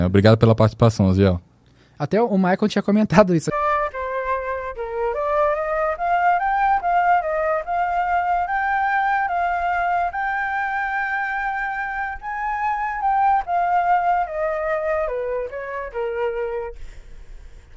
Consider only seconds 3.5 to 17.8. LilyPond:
\new Staff \with { instrumentName = "flute" } { \time 4/4 \tempo 4 = 145 d''4 c''2 ais'4 | d''4 dis''4 f''4 g''4 | f''4 dis''4 f''2 | g''2 f''2 |
g''1~ | g''4 gis''2 g''4 | f''2 dis''2 | b'4 cis''4 ais'2 | }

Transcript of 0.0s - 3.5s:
É, obrigado pela participação, Osiel. Até o Michael tinha comentado isso.